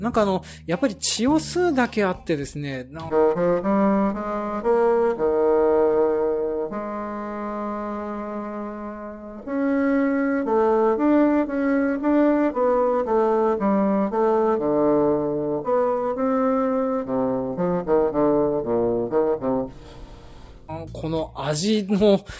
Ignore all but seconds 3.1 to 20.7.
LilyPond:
\new Staff \with { instrumentName = "bassoon" } { \time 4/4 \tempo 4 = 116 dis8 f8 g4 gis4 ais4 | dis2. gis4~ | gis1~ | gis16 cis'2 a4 d'8.~ |
d'16 cis'4 d'4 b4 a8.~ | a16 g4 a4 d4.~ d16~ | d16 b4 c'4.~ c'16 c4 | f8 dis8 d4 ais,4 dis8 c8 | }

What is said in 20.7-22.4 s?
この味の